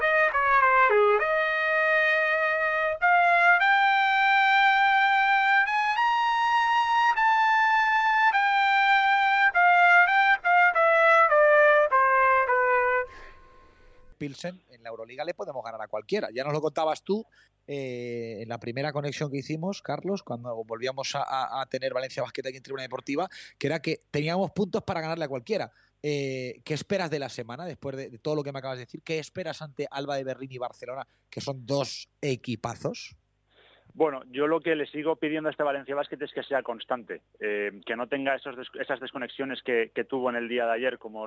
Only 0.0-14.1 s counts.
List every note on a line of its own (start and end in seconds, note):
0.00 0.30 D#5
0.32 0.61 C#5
0.61 0.89 C5
0.89 1.19 G#4
1.19 2.97 D#5
3.01 3.59 F5
3.59 5.66 G5
5.66 5.96 G#5
5.96 7.15 A#5
7.16 8.32 A5
8.32 9.51 G5
9.53 10.07 F5
10.07 10.37 G5
10.44 10.73 F5
10.74 11.29 E5
11.29 11.88 D5
11.91 12.47 C5
12.47 13.06 B4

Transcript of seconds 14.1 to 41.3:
Pilsen, en la Euroliga le podemos ganar a cualquiera. Ya nos lo contabas tú eh, en la primera conexión que hicimos, Carlos, cuando volvíamos a, tener Valencia Basket aquí en Tribuna Deportiva, que era que teníamos puntos para ganarle a cualquiera. Eh, ¿Qué esperas de la semana después de, todo lo que me acabas de decir? ¿Qué esperas ante Alba de Berlín y Barcelona, que son dos equipazos? Bueno, yo lo que le sigo pidiendo a este Valencia Basket es que sea constante, eh, que no tenga esos esas desconexiones que, tuvo en el día de ayer, como